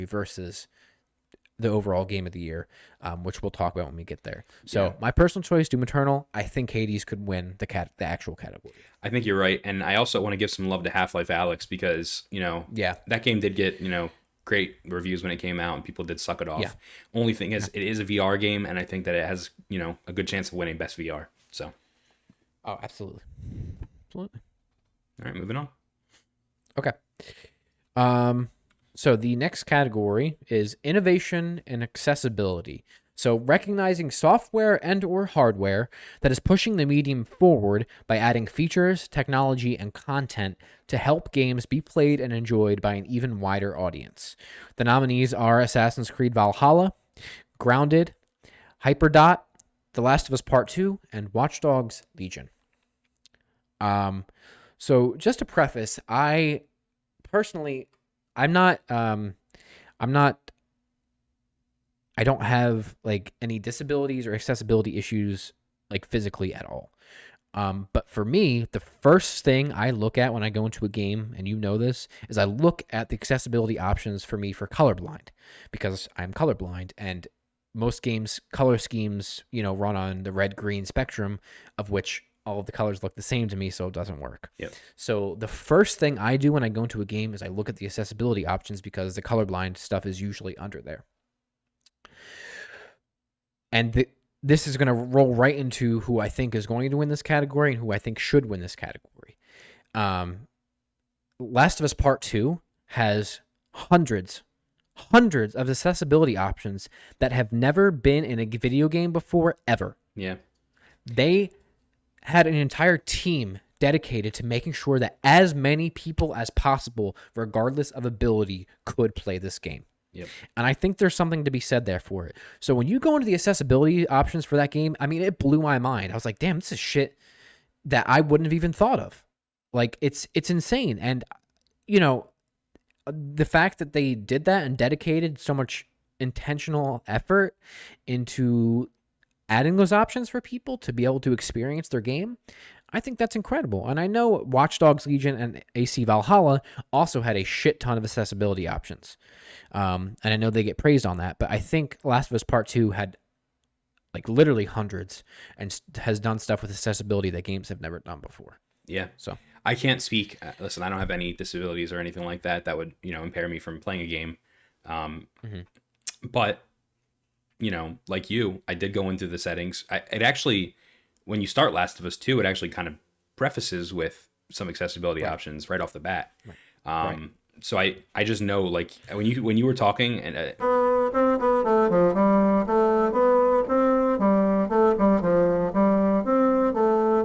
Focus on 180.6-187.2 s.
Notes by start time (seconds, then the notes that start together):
180.60 B3
181.13 C4
181.39 B3
181.63 A3
181.89 F3
182.14 G3
182.66 A3
183.12 B3
183.68 C4
184.19 G3
184.69 A3
184.98 G3
185.21 F3
185.73 G3
186.24 C4
186.73 A3